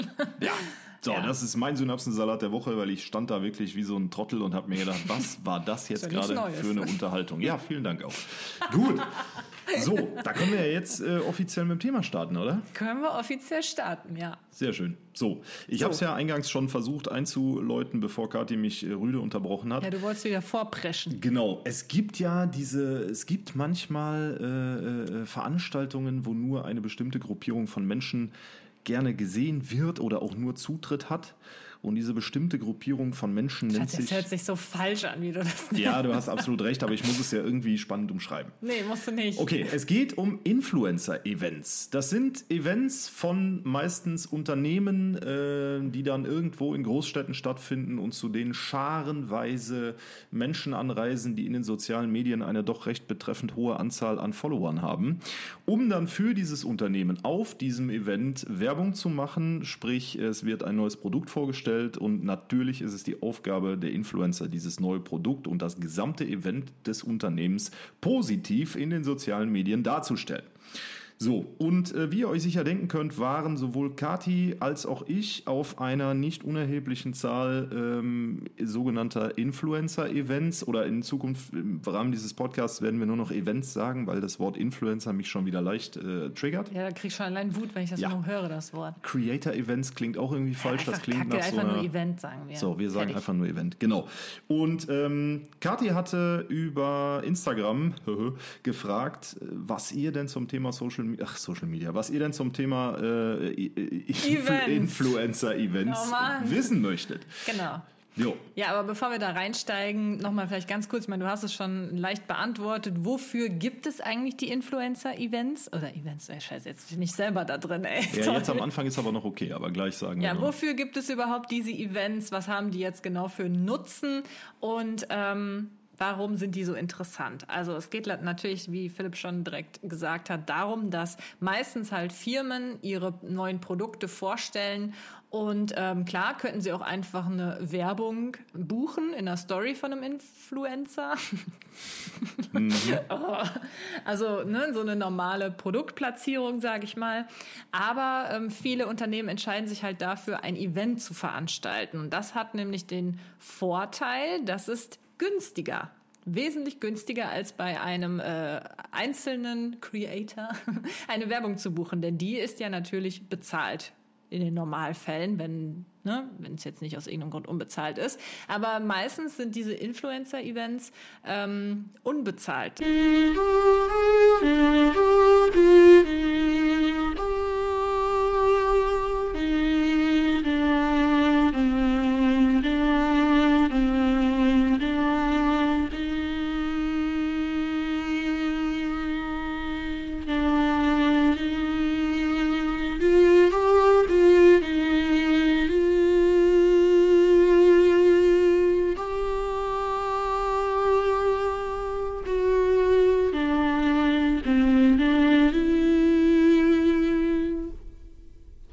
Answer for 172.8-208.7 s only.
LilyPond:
\new Staff \with { instrumentName = "viola" } { \time 4/4 \tempo 4 = 55 dis'8 g'8 gis'8 d'8 g'8 f'8 dis'4 | g'2 dis'4 d'4 | c'4 d'4 c'4 d'4 | dis'1 |
d'4 dis'4. f'8 g'8 f'8 | dis'4 f'2. | g'2. fis'4 | d'4 c'8 d'8 e'2 | }